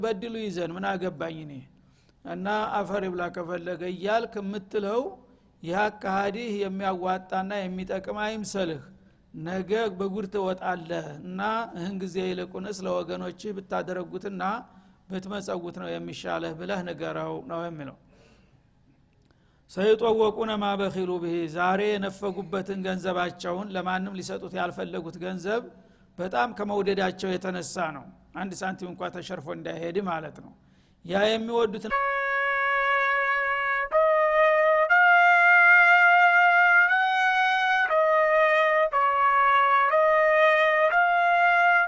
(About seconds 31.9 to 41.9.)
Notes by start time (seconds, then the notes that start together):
31.90 C#5
33.91 D#5
34.89 F5
36.88 F#5
37.89 D#5
38.92 C#5
39.90 D#5
40.90 F5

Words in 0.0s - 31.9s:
በድሉ ይዘን ምን አገባኝ እኔ? እና አፈር ብላ ከፈለገ እያልክ የምትለው ይህ አካሃዲህ የሚያዋጣና የሚጠቅም አይምሰልህ። ነገ በጉድ ትወጣለህ እና እህን ጊዜ ይልቁንስ ለወገኖችህ ብታደረጉትና ብትመጸውት ነው የሚሻለህ ብለህ ንገረው ነው የሚለው ሰይጦወቁነ ማበኪሉ ብሂ። ዛሬ የነፈጉበትን ገንዘባቸውን ለማንም ሊሰጡት ያልፈለጉት ገንዘብ በጣም ከመውደዳቸው የተነሳ ነው። አንድ ሳንቲም እንኳ ተሸርፎ እንዳይሄድ ማለት ነው። ያ የሚወዱት